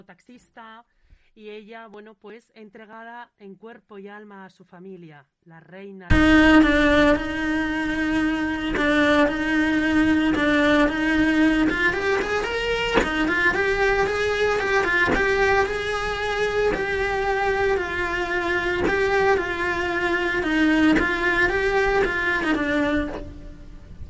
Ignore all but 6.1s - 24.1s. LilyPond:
\new Staff \with { instrumentName = "cello" } { \time 4/4 \tempo 4 = 113 dis'4 d'4 dis'2~ | dis'4 d'4 dis'2 | d'4 dis'4. f'8 g'8 gis'8 | ais'4 dis'8 f'8 g'4 gis'4 |
g'8 f'8 g'4 gis'2 | g'2 f'2 | g'4 f'2 dis'4 | f'4 g'4 f'8. dis'16 d'4 | }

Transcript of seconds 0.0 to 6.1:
taxista y ella, bueno, pues entregada en cuerpo y alma a su familia, la reina